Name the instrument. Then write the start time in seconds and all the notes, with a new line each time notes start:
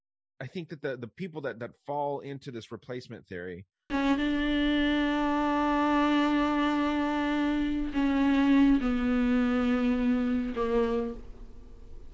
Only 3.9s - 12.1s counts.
viola
3.90 C#4
4.17 D4
7.93 C#4
8.80 B3
10.55 A#3